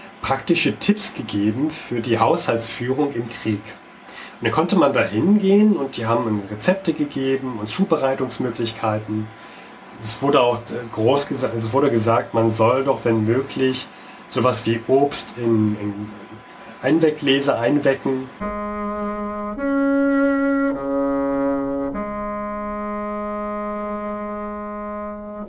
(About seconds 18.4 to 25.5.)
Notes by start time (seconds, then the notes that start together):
18.40 G#3
19.56 C#4
20.73 C#3
21.93 G#3